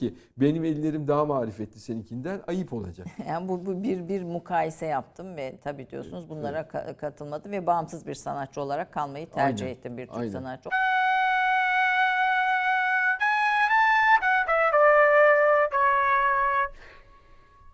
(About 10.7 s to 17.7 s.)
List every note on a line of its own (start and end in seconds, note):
10.70 13.19 F#5
13.19 13.69 G#5
13.69 14.20 A5
14.21 14.46 F#5
14.47 14.72 E5
14.72 15.71 D5
15.71 16.72 C#5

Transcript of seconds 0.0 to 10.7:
ki benim ellerim daha marifetli seninkinden ayıp olacak. Yani bu, bu bir bir mukayese yaptım ve tabii diyorsunuz bunlara ka- katılmadı ve bağımsız bir sanatçı olarak kalmayı tercih Aynen, ettim bir Türk aynen. sanatçı.